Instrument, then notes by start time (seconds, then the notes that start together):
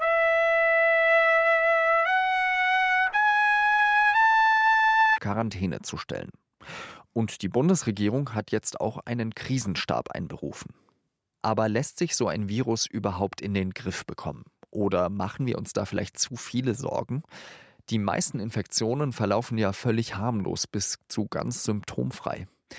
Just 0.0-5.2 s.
trumpet
0.00 E5
2.05 F#5
3.13 G#5
4.14 A5